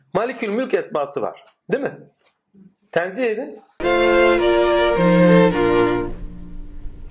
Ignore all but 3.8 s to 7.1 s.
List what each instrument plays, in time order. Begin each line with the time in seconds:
3.80 cello A3, viola F4, violin C5 F5
4.38 cello A#3, violin A#4 D5
4.96 cello F3, viola D#4, violin C5
5.27 violin A4
5.50 cello A#2, viola D4, violin F4 A#4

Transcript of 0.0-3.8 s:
Malikül mülk esması var. Değil mi? Tenzih edin.